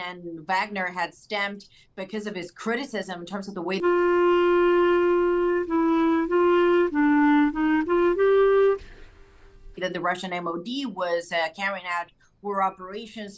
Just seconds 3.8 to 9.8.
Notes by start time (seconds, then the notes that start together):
3.80 F4
5.66 E4
6.27 F4
6.90 D4
7.51 D#4
7.86 F4
8.15 G4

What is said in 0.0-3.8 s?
and Wagner had stemmed because of his criticism in terms of the way